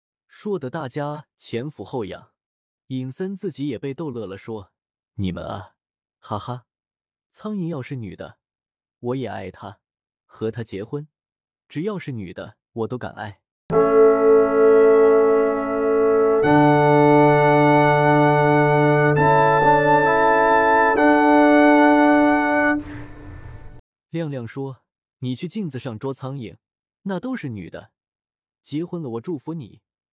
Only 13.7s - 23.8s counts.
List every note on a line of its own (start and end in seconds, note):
13.70 16.43 A3
13.70 16.43 C#4
13.70 22.79 A4
13.70 16.42 E5
16.42 19.16 D3
16.42 19.16 D4
16.42 19.15 F#5
19.15 20.96 C#4
19.15 19.62 E4
19.15 20.97 A5
19.64 20.04 D4
20.04 20.95 E4
20.96 22.77 D4
20.96 22.78 D4
20.96 22.78 F#5